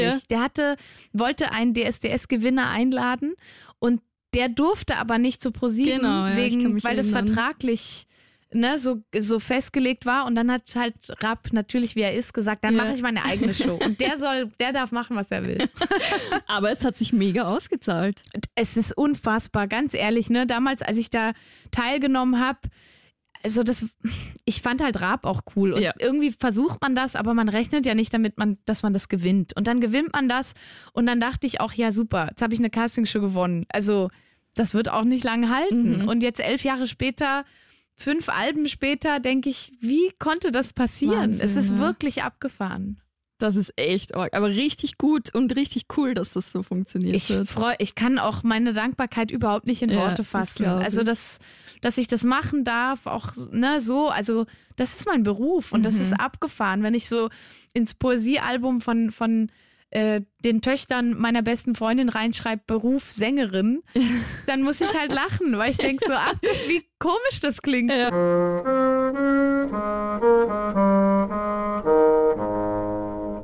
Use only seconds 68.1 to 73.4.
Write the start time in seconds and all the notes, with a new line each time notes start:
68.10 F3
68.63 C4
69.12 C#4
69.71 G#3
70.20 A#3
70.47 G#3
70.73 G3
71.29 G#3
71.83 D#3
72.35 G#2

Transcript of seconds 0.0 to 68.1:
Ja. Der hatte, wollte einen DSDS-Gewinner einladen und der durfte aber nicht zu ProSieben, Genau, ja, wegen, weil das erinnern. vertraglich ne, so, so festgelegt war. Und dann hat halt Rapp, natürlich wie er ist, gesagt, dann Ja. mache ich meine eigene Show. Und der soll, der darf machen, was er will. Aber es hat sich mega ausgezahlt. Es ist unfassbar, ganz ehrlich, ne? Damals, als ich da teilgenommen habe, also das, ich fand halt Raab auch cool. Und Ja. irgendwie versucht man das, aber man rechnet ja nicht damit, man, dass man das gewinnt. Und dann gewinnt man das. Und dann dachte ich auch, ja super, jetzt habe ich eine Castingshow gewonnen. Also das wird auch nicht lange halten. Mhm. Und jetzt elf Jahre später, fünf Alben später, denke ich, wie konnte das passieren? Wahnsinn, es ist ja. wirklich abgefahren. Das ist echt arg. Aber richtig gut und richtig cool, dass das so funktioniert Ich freue, ich kann auch meine Dankbarkeit überhaupt nicht in Ja, Worte das fassen. ich. Also dass, dass ich das machen darf, auch ne so, also das ist mein Beruf und das Mhm. ist abgefahren, wenn ich so ins Poesiealbum von von äh, den Töchtern meiner besten Freundin reinschreibe Beruf Sängerin, dann muss ich halt lachen, weil ich denke so, ach, wie komisch das klingt Ja.